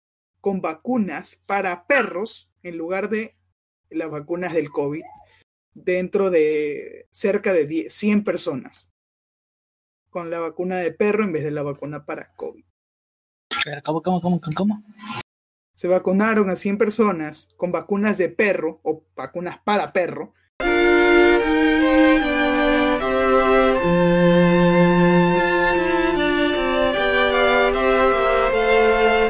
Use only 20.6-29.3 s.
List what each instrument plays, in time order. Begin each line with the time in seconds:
20.60 cello D4, viola F4, violin A#4 F5
21.38 viola D#4, cello D#4, violin G5
21.79 violin C5
22.20 cello B3, viola D4, violin D5
22.99 cello C4, viola G4, violin C5 E5
23.74 viola F4, violin A5
23.83 cello F3
25.36 cello F4
25.76 cello E4
26.15 cello D4, violin D5
26.55 cello C4
26.92 cello B3, viola G4, violin G5
27.31 violin F5
27.73 cello C4, violin C5 E5
28.11 cello A#3
28.51 cello A3, viola A4, violin F5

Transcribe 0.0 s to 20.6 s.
con vacunas para perros en lugar de las vacunas del COVID dentro de cerca de 10, 100 personas. Con la vacuna de perro en vez de la vacuna para COVID. ¿Cómo, cómo, cómo, cómo, cómo? se vacunaron a 100 personas con vacunas de perro o vacunas para perro